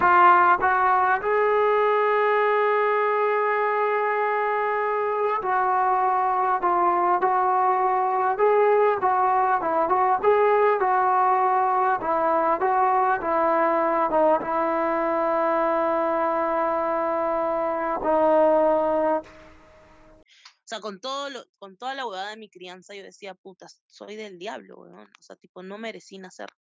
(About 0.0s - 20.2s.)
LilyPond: \new Staff \with { instrumentName = "trombone" } { \time 4/4 \tempo 4 = 100 f'4 fis'4 gis'2~ | gis'1~ | gis'4 fis'2 f'4 | fis'2 gis'4 fis'4 |
e'8 fis'8 gis'4 fis'2 | e'4 fis'4 e'4. dis'8 | e'1~ | e'2 dis'2 | }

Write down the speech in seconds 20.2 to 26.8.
sea, con, todo lo, con toda la huevada de mi crianza, yo decía, puta, soy del diablo, weón. O sea, tipo, no merecí nacer